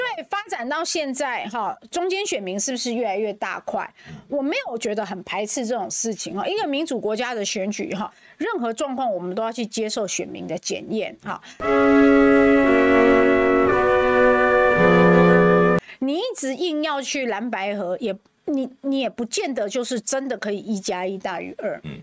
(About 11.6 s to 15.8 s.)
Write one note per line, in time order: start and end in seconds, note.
11.60 12.65 C#4
11.60 13.71 C#4
11.60 12.63 G#4
11.60 13.67 E5
12.63 13.70 A#3
12.63 14.73 F#4
13.67 14.76 B3
13.67 15.79 B3
13.67 15.77 D5
14.75 15.79 F3
14.75 15.79 G#4